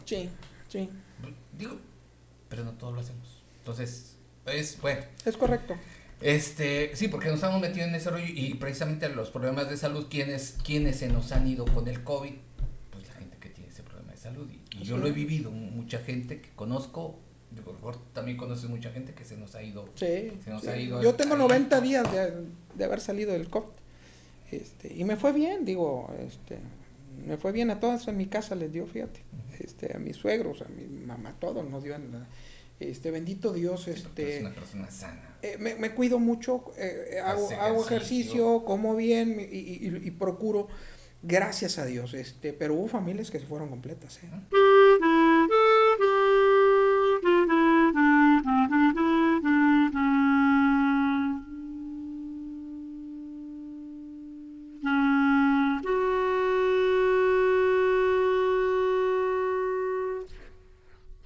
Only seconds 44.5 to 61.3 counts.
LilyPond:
\new Staff \with { instrumentName = "clarinet" } { \time 4/4 \tempo 4 = 122 g'4 e'4 a'4 g'4~ | g'4. f'8 e'4 d'4 | c'8 d'8 e'4 d'4 cis'4~ | cis'2 d'2~ |
d'1~ | d'4 cis'2 fis'4~ | fis'1~ | fis'1 | }